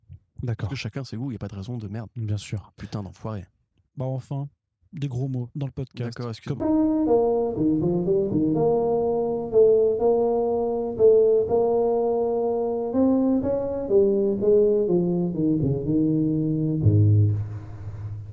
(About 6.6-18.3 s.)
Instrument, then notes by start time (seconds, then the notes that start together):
tuba
6.60 D#4
7.07 A#3
7.56 D#3
7.81 F3
8.05 G3
8.31 D#3
8.54 A#3
9.51 A3
9.99 A#3
10.97 A3
11.48 A#3
12.93 C4
13.42 C#4
13.89 G3
14.40 G#3
14.87 F3
15.34 D#3
15.62 C#3
15.84 D#3
16.83 G#2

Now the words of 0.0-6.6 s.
Parce D'accord, que chacun ses goûts, il n'y a pas de raison de merde. bien sûr. Putain d'enfoiré. Bah enfin, des gros mots dans le podcast. D'accord, excuse-moi.